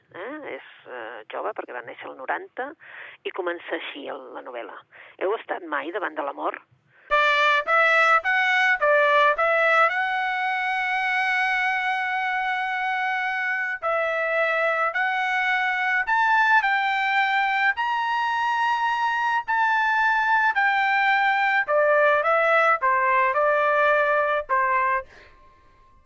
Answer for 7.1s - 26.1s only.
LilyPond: \new Staff \with { instrumentName = "trumpet" } { \time 4/4 \tempo 4 = 107 d''4 e''4 fis''4 d''4 | e''4 fis''2.~ | fis''1 | e''2 fis''2 |
a''4 g''2 ais''4~ | ais''2 a''2 | g''2 d''4 e''4 | c''4 d''2 c''4 | }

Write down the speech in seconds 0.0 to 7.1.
Eh? És eh, jove perquè va néixer al 90 i comença així el, la novel·la. Heu estat mai davant de l'amor?